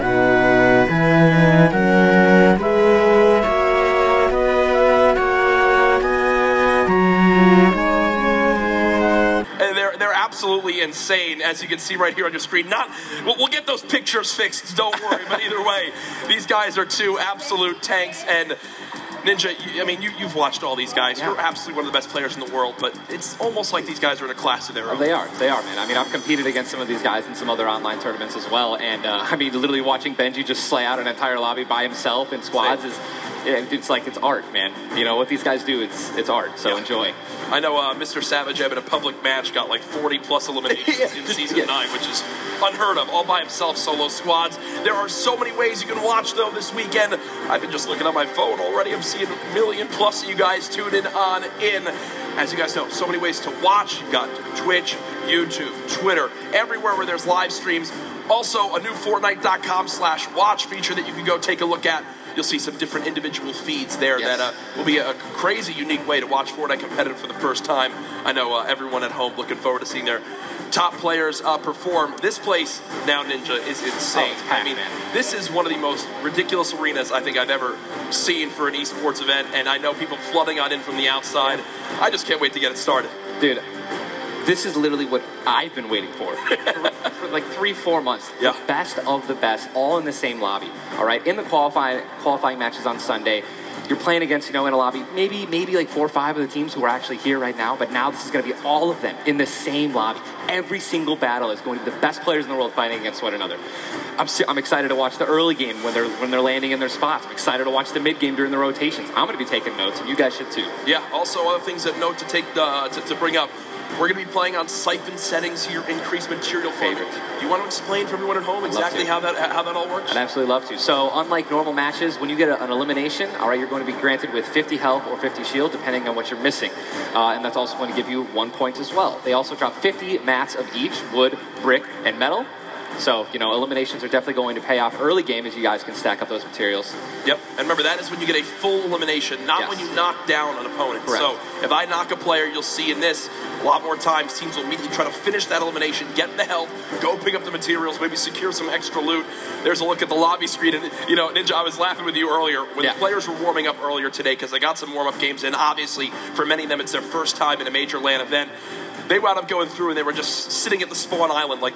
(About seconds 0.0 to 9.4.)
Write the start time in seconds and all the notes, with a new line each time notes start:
0.00 B2 D#4 B4 F#5
0.86 E3 E4 G#5
1.28 D#4
1.71 F#3 C#4 A#4 F#5
2.57 G#3 G#4 B4 E5
3.43 A#3 F#4 C#5
4.30 B3 B4 D#5
4.73 E5
5.14 A#3 C#5 F#5
6.00 B3 D#5 G#5
6.86 F#3 C#5 A#5
7.34 F4
7.70 G#3 D#4 G#5
8.15 C#4
8.56 D#4 C5
9.00 F#5